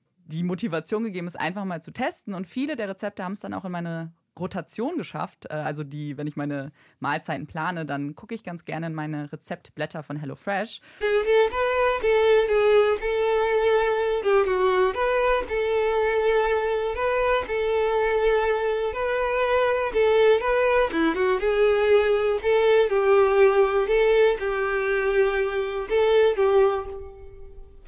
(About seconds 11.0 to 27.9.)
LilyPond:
\new Staff \with { instrumentName = "violin" } { \time 4/4 \tempo 4 = 121 gis'8 a'8 b'4 a'4 gis'4 | a'2~ a'8 g'8 fis'4 | b'4 a'2. | b'4 a'2. |
b'2 a'4 b'4 | e'8 fis'8 gis'2 a'4 | g'2 a'4 g'4~ | g'2 a'4 g'4 | }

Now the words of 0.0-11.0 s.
die Motivation gegeben, es einfach mal zu testen. Und viele der Rezepte haben es dann auch in meine Rotation geschafft. Äh, also die, wenn ich meine Mahlzeiten plane, dann gucke ich ganz gerne in meine Rezeptblätter von HelloFresh.